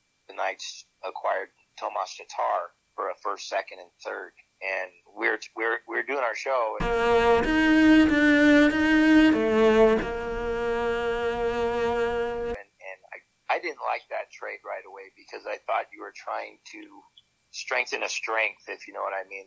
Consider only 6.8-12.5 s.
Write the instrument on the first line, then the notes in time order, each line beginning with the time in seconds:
cello
6.80 A#3
7.44 D#4
8.09 D4
8.70 D#4
9.33 A3
10.01 A#3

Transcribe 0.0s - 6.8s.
the Knights acquired Tomas Tatar for a first, second, and third, and we're we're we're doing our show,